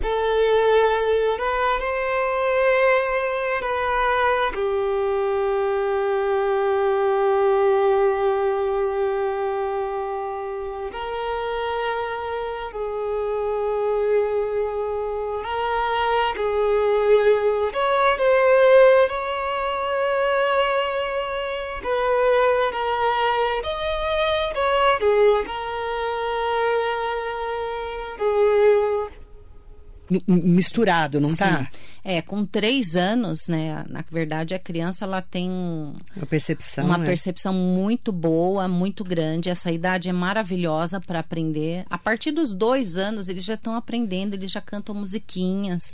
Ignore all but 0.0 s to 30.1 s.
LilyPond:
\new Staff \with { instrumentName = "violin" } { \time 4/4 \tempo 4 = 66 a'4. b'8 c''2 | b'4 g'2.~ | g'1 | ais'2 gis'2~ |
gis'4 ais'4 gis'4. cis''8 | c''4 cis''2. | b'4 ais'4 dis''4 cis''8 gis'8 | ais'2. gis'4 | }